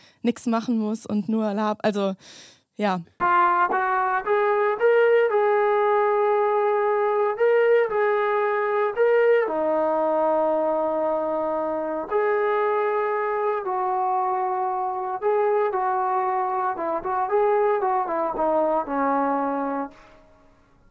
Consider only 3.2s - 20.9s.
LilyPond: \new Staff \with { instrumentName = "trombone" } { \time 4/4 \tempo 4 = 115 f'4 fis'4 gis'4 ais'4 | gis'1 | ais'4 gis'2 ais'4 | dis'1~ |
dis'4 gis'2. | fis'2. gis'4 | fis'2 e'8 fis'8 gis'4 | fis'8 e'8 dis'4 cis'2 | }